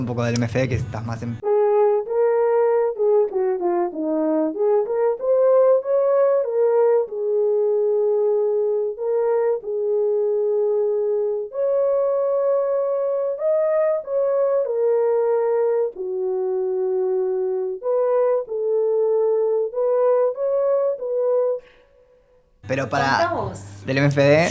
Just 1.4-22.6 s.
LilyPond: \new Staff \with { instrumentName = "horn" } { \time 4/4 \tempo 4 = 95 gis'4 ais'4. gis'8 fis'8 f'8 | dis'4 gis'8 ais'8 c''4 cis''4 | ais'4 gis'2. | ais'4 gis'2. |
cis''2. dis''4 | cis''4 ais'2 fis'4~ | fis'2 b'4 a'4~ | a'4 b'4 cis''4 b'4 | }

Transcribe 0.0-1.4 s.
poco del MFD, que estás más en...